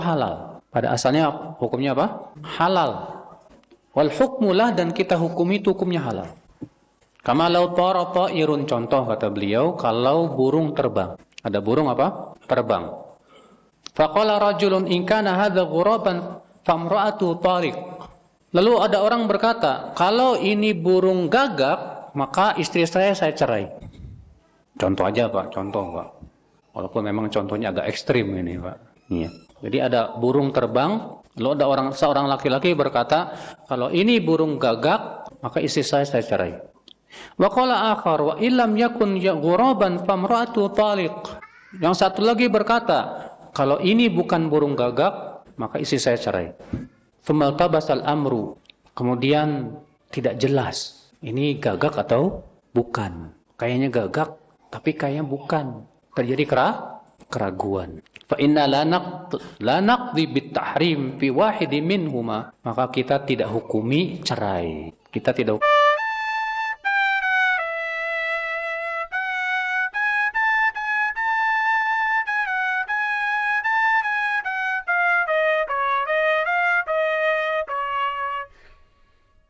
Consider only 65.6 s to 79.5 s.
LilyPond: \new Staff \with { instrumentName = "trumpet" } { \time 4/4 \tempo 4 = 149 d''4 a''2 g''4 | fis''4 e''2.~ | e''8. fis''2 gis''4 a''16~ | a''8. gis''4 a''2~ a''16~ |
a''8 gis''8 fis''4 gis''2 | a''4 gis''4 fis''4 f''4 | dis''4 cis''4 dis''4 f''4 | dis''2 cis''2 | }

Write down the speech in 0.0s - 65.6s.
halal. Pada asalnya hukumnya apa? Halal. Wal hukmulah dan kita hukumi itu hukumnya halal. Kama lau irun contoh kata beliau kalau burung terbang. Ada burung apa? Terbang. Faqala rajulun in kana hadza ghuraban famra'atu tariq. Lalu ada orang berkata, kalau ini burung gagak, maka istri saya saya cerai. Contoh aja Pak, contoh Pak. Walaupun memang contohnya agak ekstrim ini Pak. Iya. Jadi ada burung terbang, lalu ada orang seorang laki-laki berkata, kalau ini burung gagak, maka istri saya saya cerai. Wa qala akhar wa illam yakun ya ghuraban famra'atu taliq. Yang satu lagi berkata, kalau ini bukan burung gagak, maka istri saya cerai. Thumal tabasal amru. Kemudian tidak jelas, ini gagak atau bukan. Kayaknya gagak, tapi kayaknya bukan. Terjadi kera keraguan. Fa inna la naqd la naqdi bit tahrim fi wahidi minhuma. Maka kita tidak hukumi cerai. Kita tidak